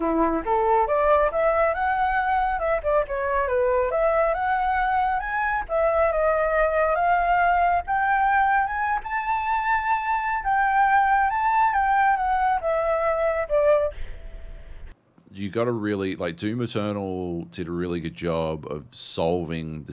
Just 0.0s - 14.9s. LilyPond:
\new Staff \with { instrumentName = "flute" } { \time 4/4 \tempo 4 = 138 e'4 a'4 d''4 e''4 | fis''2 e''8 d''8 cis''4 | b'4 e''4 fis''2 | gis''4 e''4 dis''2 |
f''2 g''2 | gis''8. a''2.~ a''16 | g''2 a''4 g''4 | fis''4 e''2 d''4 | }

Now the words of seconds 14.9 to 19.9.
you got to really like doom eternal did a really good job of solving the